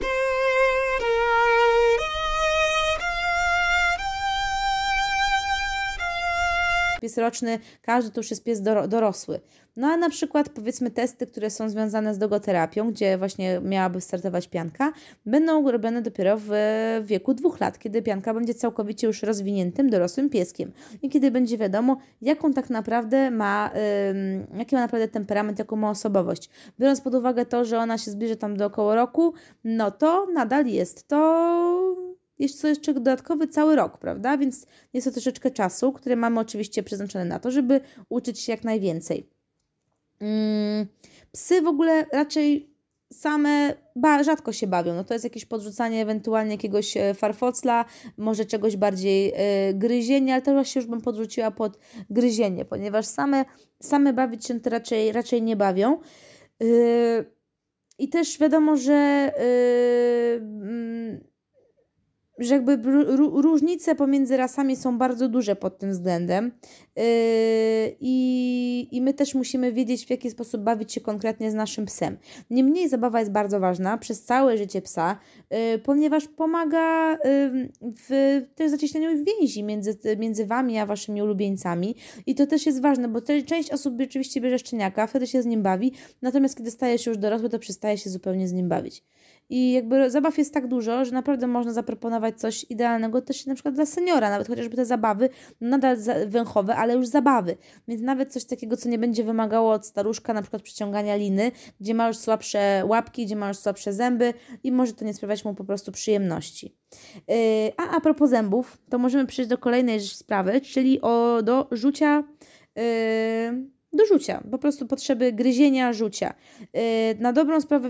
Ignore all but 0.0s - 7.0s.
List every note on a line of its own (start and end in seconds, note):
0.01 0.99 C5
0.99 1.98 A#4
1.98 2.98 D#5
3.00 3.98 F5
3.98 5.98 G5
5.98 6.98 F5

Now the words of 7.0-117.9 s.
pies roczny, każdy to już jest pies dorosły. No a na przykład powiedzmy testy, które są związane z dogoterapią, gdzie właśnie miałaby startować pianka, będą robione dopiero w wieku dwóch lat, kiedy pianka będzie całkowicie już rozwiniętym, dorosłym pieskiem i kiedy będzie wiadomo, jaką tak naprawdę ma, jaki ma naprawdę temperament, jaką ma osobowość. Biorąc pod uwagę to, że ona się zbliży tam do około roku, no to nadal jest to jest to jeszcze dodatkowy cały rok, prawda? Więc jest to troszeczkę czasu, który mamy oczywiście przeznaczone na to, żeby uczyć się jak najwięcej. Mm, psy w ogóle raczej same rzadko się bawią. No to jest jakieś podrzucanie ewentualnie jakiegoś e, farfocla, może czegoś bardziej y, gryzienia, ale to właśnie już bym podrzuciła pod gryzienie, ponieważ same, same bawić się to raczej, raczej nie bawią. Y, I też wiadomo, że y, że jakby różnice pomiędzy rasami są bardzo duże pod tym względem yy, i, i my też musimy wiedzieć, w jaki sposób bawić się konkretnie z naszym psem. Niemniej zabawa jest bardzo ważna przez całe życie psa, yy, ponieważ pomaga yy, w też zacieśnianiu więzi między, między Wami a Waszymi ulubieńcami i to też jest ważne, bo część osób oczywiście bierze szczeniaka, wtedy się z nim bawi, natomiast kiedy staje się już dorosły, to przestaje się zupełnie z nim bawić. I jakby zabaw jest tak dużo, że naprawdę można zaproponować coś idealnego też na przykład dla seniora, nawet chociażby te zabawy, nadal węchowe, ale już zabawy. Więc nawet coś takiego, co nie będzie wymagało od staruszka na przykład przyciągania liny, gdzie ma już słabsze łapki, gdzie ma już słabsze zęby i może to nie sprawiać mu po prostu przyjemności. Yy, a a propos zębów, to możemy przejść do kolejnej sprawy, czyli o, do rzucia yy, do rzucia, po prostu potrzeby gryzienia, rzucia. Yy, na dobrą sprawę